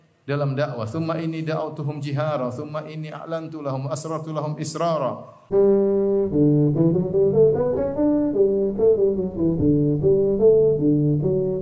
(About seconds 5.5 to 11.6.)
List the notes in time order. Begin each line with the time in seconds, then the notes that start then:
5.51 G3
6.31 D3
6.75 E3
6.93 F#3
7.12 G3
7.32 A3
7.55 B3
7.75 C#4
7.95 D4
8.33 G3
8.77 A3
8.97 G3
9.15 F#3
9.37 E3
9.59 D3
10.01 G3
10.38 A3
10.78 D3
11.22 F#3